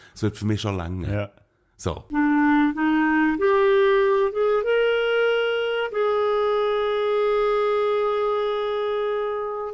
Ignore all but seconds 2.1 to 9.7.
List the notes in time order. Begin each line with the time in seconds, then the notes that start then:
2.10 D4
2.73 D#4
3.38 G4
4.32 G#4
4.63 A#4
5.91 G#4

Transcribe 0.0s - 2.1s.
Das wird für mich schon länger. Ja. So.